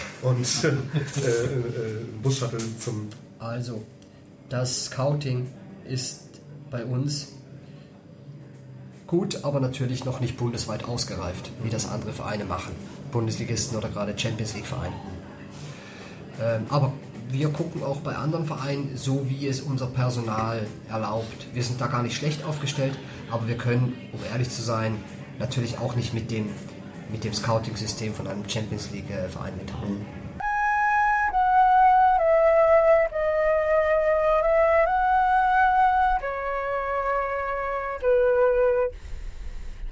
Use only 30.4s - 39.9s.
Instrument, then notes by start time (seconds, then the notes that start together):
flute
30.40 G#5
31.30 F#5
32.18 E5
33.10 D#5
34.42 E5
34.85 F#5
36.20 C#5
38.01 B4